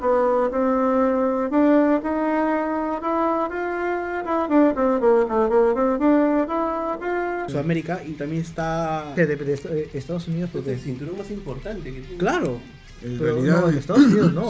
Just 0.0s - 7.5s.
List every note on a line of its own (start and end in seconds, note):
0.00 0.50 B3
0.50 1.50 C4
1.50 2.00 D4
2.02 3.01 D#4
3.01 3.49 E4
3.49 4.24 F4
4.24 4.48 E4
4.48 4.73 D4
4.75 5.00 C4
5.00 5.25 A#3
5.28 5.49 A3
5.49 5.74 A#3
5.74 5.98 C4
5.98 6.47 D4
6.47 6.97 E4
7.00 7.48 F4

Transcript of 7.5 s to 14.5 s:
Sudamérica y también está. De, de- de est- Estados Unidos, Este es porque. el cinturón más importante que tiene. Claro, En Pero realidad, no, en Estados Unidos no.